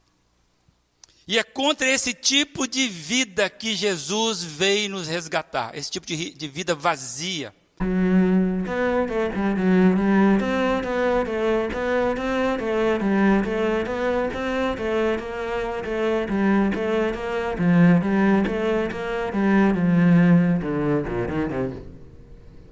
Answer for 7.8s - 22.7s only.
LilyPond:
\new Staff \with { instrumentName = "cello" } { \time 4/4 \tempo 4 = 138 fis2 b4 a8 g8 | fis4 g4 c'4 b4 | a4 b4 c'4 a4 | g4 a4 b4 c'4 |
a4 ais4. a4 g8~ | g8 a4 ais4 f4 g8~ | g8 a4 ais4 g4 f8~ | f4. d4 ais,8 dis8 c8 | }